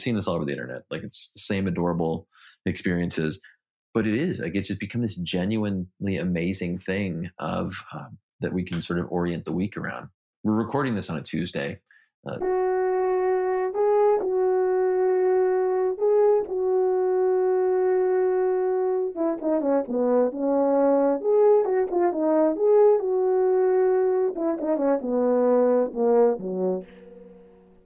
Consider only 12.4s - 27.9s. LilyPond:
\new Staff \with { instrumentName = "horn" } { \time 4/4 \tempo 4 = 133 fis'2. gis'4 | fis'1 | gis'4 fis'2.~ | fis'2. e'8 dis'8 |
cis'8 b4 cis'2 gis'8~ | gis'8 fis'8 f'8 dis'4 gis'4 fis'8~ | fis'2~ fis'8 e'8 dis'8 cis'8 | b2 ais4 fis4 | }